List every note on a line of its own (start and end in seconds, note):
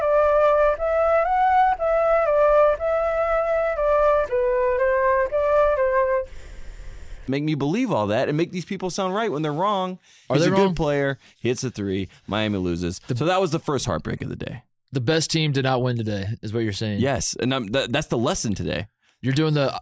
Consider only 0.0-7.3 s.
0.00 0.75 D5
0.78 1.25 E5
1.25 1.75 F#5
1.78 2.26 E5
2.26 2.76 D5
2.78 3.76 E5
3.76 4.26 D5
4.29 4.78 B4
4.78 5.28 C5
5.31 5.76 D5
5.76 6.26 C5